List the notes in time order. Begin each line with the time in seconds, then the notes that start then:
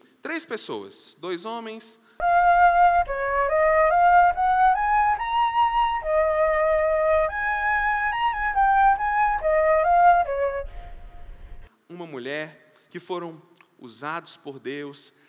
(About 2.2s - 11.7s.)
2.20 F5
3.07 C#5
3.48 D#5
3.90 F5
4.35 F#5
4.74 G#5
5.18 A#5
6.02 D#5
7.28 G#5
8.12 A#5
8.32 G#5
8.54 G5
8.97 G#5
9.41 D#5
9.83 F5
10.25 C#5